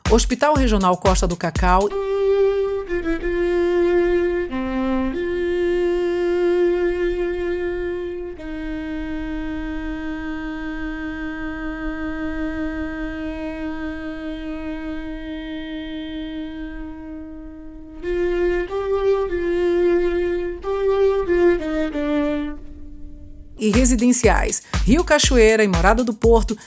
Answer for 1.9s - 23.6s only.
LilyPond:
\new Staff \with { instrumentName = "viola" } { \time 4/4 \tempo 4 = 93 g'4. f'16 e'16 f'2 | c'4 f'2.~ | f'2 dis'2~ | dis'1~ |
dis'1~ | dis'1~ | dis'4 f'4 g'4 f'4~ | f'4 g'4 f'8 dis'8 d'4 | }